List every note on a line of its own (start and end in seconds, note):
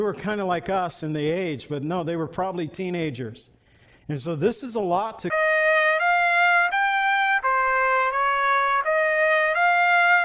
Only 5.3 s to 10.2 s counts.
5.30 5.99 D#5
5.99 6.70 F5
6.71 7.41 G5
7.43 8.11 C5
8.11 8.82 C#5
8.84 9.54 D#5
9.54 10.25 F5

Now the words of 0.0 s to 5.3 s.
were kind of like us in the age, but no, they were probably teenagers. And so this is a lot to